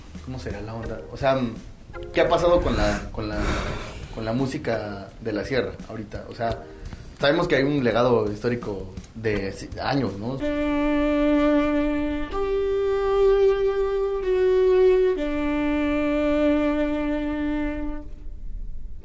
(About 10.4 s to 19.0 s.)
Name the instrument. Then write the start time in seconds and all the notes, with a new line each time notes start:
viola
10.40 D4
12.32 G4
14.22 F#4
15.16 D4